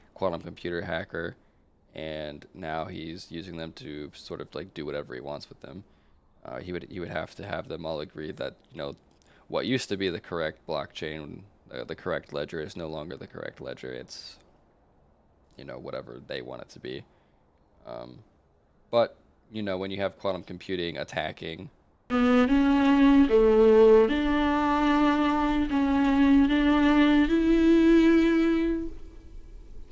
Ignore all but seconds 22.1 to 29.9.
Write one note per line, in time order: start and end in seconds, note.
22.10 22.48 B3
22.48 23.28 C#4
23.29 24.08 A3
24.08 25.68 D4
25.70 26.48 C#4
26.48 27.28 D4
27.28 28.88 E4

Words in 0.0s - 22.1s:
quantum computer hacker. And now he's using them to sort of like do whatever he wants with them uh, he would he would have to have them all agree that you know what used to be the correct blockchain uh, the correct ledger is no longer the correct ledger it's you know whatever they want it to be um, but you know when you have quantum computing attacking